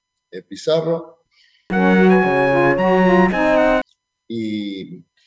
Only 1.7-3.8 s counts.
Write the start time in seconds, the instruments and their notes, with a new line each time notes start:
1.70 cello F#3, saxophone C#4, horn A#4, trumpet F#5
1.97 saxophone F#4
2.09 horn B4, trumpet G#5
2.23 cello C#3, horn C#5
2.50 saxophone F4
2.77 cello F#3, saxophone F#4, trumpet A#5
3.03 saxophone F4
3.29 cello C4, saxophone D#4, horn D#5, trumpet G#5
3.57 trumpet F#5